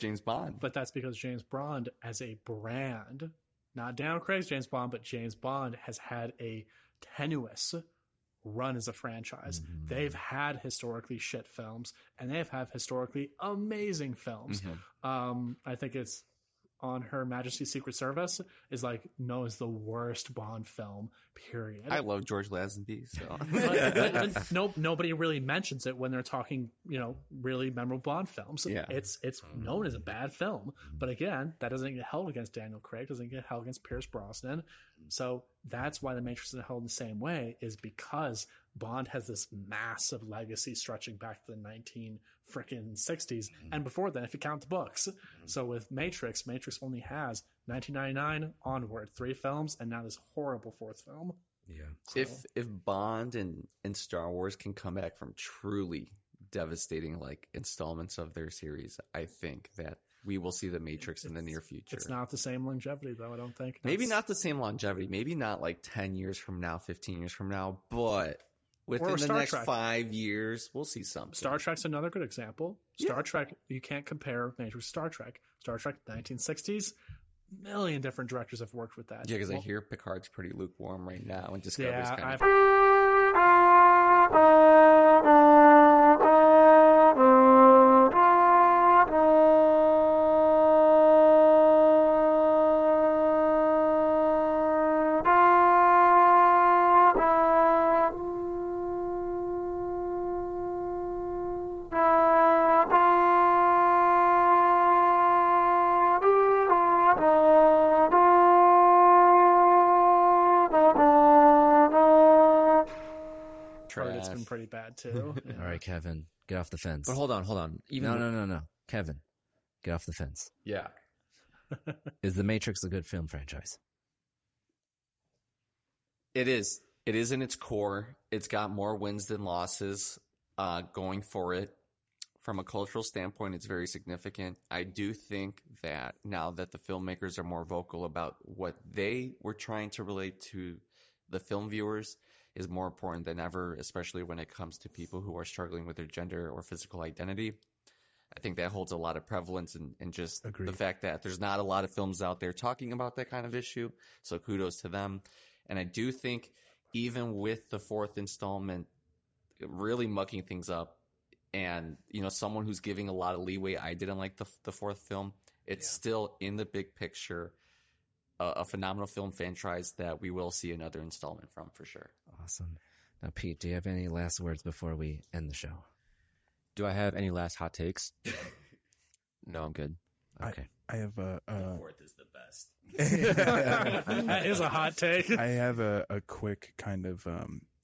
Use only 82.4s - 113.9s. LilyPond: \new Staff \with { instrumentName = "trombone" } { \time 4/4 \tempo 4 = 63 g'4 f'4 dis'4 d'4 | dis'4 c'4 f'4 dis'4~ | dis'1~ | dis'4. f'2 e'8~ |
e'8 f'2.~ f'8~ | f'8 e'4 f'2~ f'8~ | f'4 g'8 f'8 dis'4 f'4~ | f'4.~ f'16 dis'16 d'4 dis'4 | }